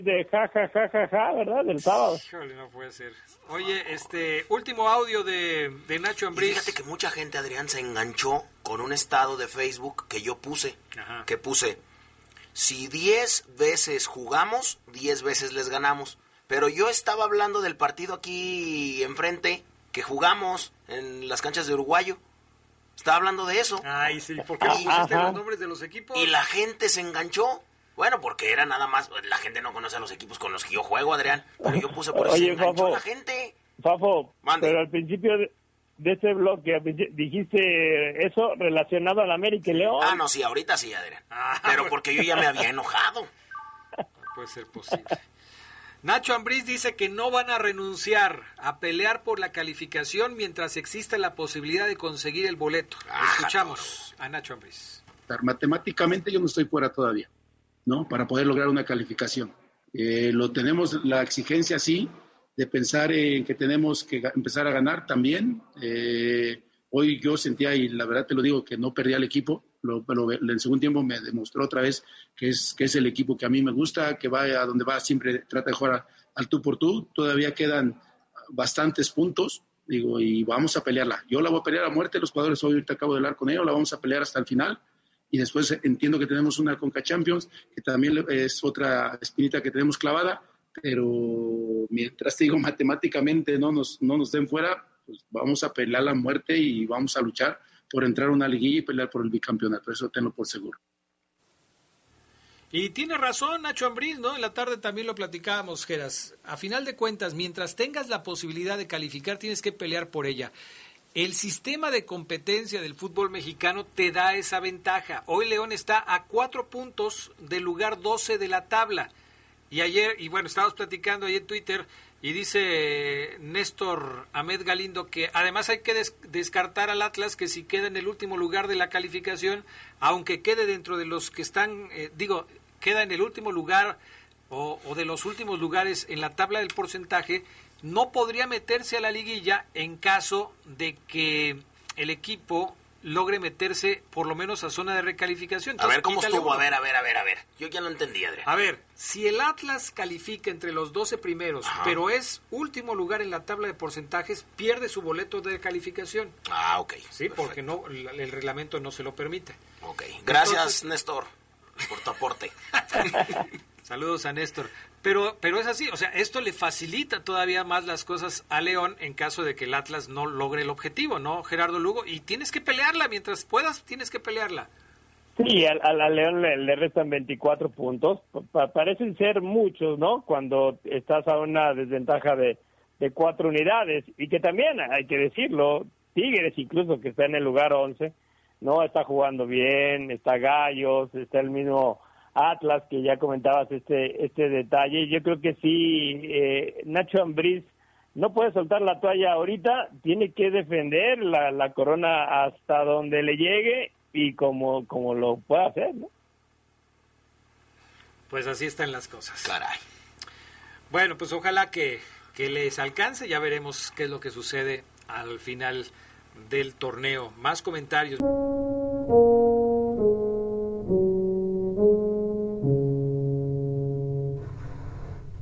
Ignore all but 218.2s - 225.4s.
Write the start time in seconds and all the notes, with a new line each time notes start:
218.20 C#4
219.09 A#3
219.97 G#3
220.88 F#3
221.76 G#3
222.62 C#3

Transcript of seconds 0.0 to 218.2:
de ja, ja, ja, ja, ja, ¿verdad? Del sábado. Híjole, no puede ser. Oye, este, último audio de, de Nacho Y Ambriz. fíjate que mucha gente, Adrián, se enganchó con un estado de Facebook que yo puse. Ajá. Que puse, si 10 veces jugamos, 10 veces les ganamos. Pero yo estaba hablando del partido aquí enfrente, que jugamos en las canchas de Uruguayo. Estaba hablando de eso. Ay, sí, ¿por qué no pusiste los nombres de los equipos? Y la gente se enganchó. Bueno, porque era nada más, la gente no conoce a los equipos con los que yo juego, Adrián. Pero yo puse por eso se Oye, enganchó Fafo. la gente. Fafo, Mande. pero al principio de, de este bloque dijiste eso relacionado al América y León. Ah, no, sí, ahorita sí, Adrián. Ah, Pero porque yo ya me había enojado. Puede ser posible. Nacho Ambriz dice que no van a renunciar a pelear por la calificación mientras exista la posibilidad de conseguir el boleto. Ah, Escuchamos a Nacho Ambriz. Matemáticamente yo no estoy fuera todavía, ¿no? Para poder lograr una calificación. Eh, lo tenemos la exigencia sí de pensar en que tenemos que empezar a ganar también, eh, Hoy yo sentía, y la verdad te lo digo, que no perdía el equipo. Lo, lo- el segundo tiempo me demostró otra vez que es, que es el equipo que a mí me gusta, que va a donde va siempre trata de jugar al tú por tú. Todavía quedan bastantes puntos, digo, y vamos a pelearla. Yo la voy a pelear a muerte, los jugadores hoy ahorita acabo de hablar con ellos, la vamos a pelear hasta el final. Y después entiendo que tenemos una Conca Champions, que también es otra espinita que tenemos clavada, pero mientras te digo matemáticamente no nos, no nos den fuera, pues vamos a pelear la muerte y vamos a luchar por entrar a una liguilla y pelear por el bicampeonato, eso tenlo por seguro. Y tiene razón Nacho Ambriz, ¿no? En la tarde también lo platicábamos, Geras. A final de cuentas, mientras tengas la posibilidad de calificar, tienes que pelear por ella. El sistema de competencia del fútbol mexicano te da esa ventaja. Hoy León está a cuatro puntos del lugar 12 de la tabla. Y ayer, y bueno, estábamos platicando ahí en Twitter, y dice Néstor Ahmed Galindo que además hay que des- descartar al Atlas que si queda en el último lugar de la calificación, aunque quede dentro de los que están, eh, digo, queda en el último lugar o, o de los últimos lugares en la tabla del porcentaje, no podría meterse a la liguilla en caso de que el equipo logre meterse por lo menos a zona de recalificación. A ver cómo estuvo, uno. a ver, a ver, a ver, a ver. Yo ya no entendí, Adrián. A ver, si el Atlas califica entre los 12 primeros, Ajá. pero es último lugar en la tabla de porcentajes, pierde su boleto de calificación. Ah, ok. Sí, porque no el, el reglamento no se lo permite. Ok. Gracias, Entonces- Néstor, por tu aporte. Saludos a Néstor. Pero, pero es así, o sea, esto le facilita todavía más las cosas a León en caso de que el Atlas no logre el objetivo, ¿no, Gerardo Lugo? Y tienes que pelearla, mientras puedas, tienes que pelearla. Sí, al- al León le, restan 24 puntos. Pa- parecen ser muchos, ¿no? Cuando estás a una desventaja de, de cuatro unidades. Y que también, hay que decirlo, Tigres incluso que está en el lugar 11, ¿no? Está jugando bien, está Gallos, está el mismo Atlas que ya comentabas este, este detalle. Yo creo que sí, eh, Nacho Ambriz no puede soltar la toalla ahorita, tiene que defender la, la corona hasta donde le llegue y como, como lo pueda hacer, ¿no? Pues así están las cosas. Caray. Bueno, pues ojalá que, que les alcance, ya veremos qué es lo que sucede al final del torneo. Más comentarios,